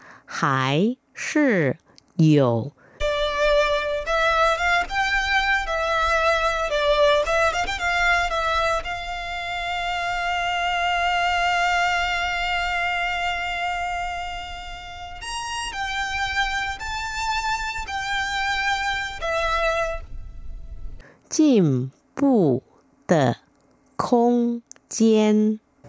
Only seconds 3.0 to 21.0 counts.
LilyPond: \new Staff \with { instrumentName = "violin" } { \time 4/4 \tempo 4 = 113 d''2 e''4 f''8 g''8~ | g''4 e''2 d''4 | e''8 f''16 g''16 f''4 e''4 f''4~ | f''1~ |
f''1~ | f''2. ais''4 | g''2 a''2 | g''2~ g''8 e''4. | }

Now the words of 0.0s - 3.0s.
还 是有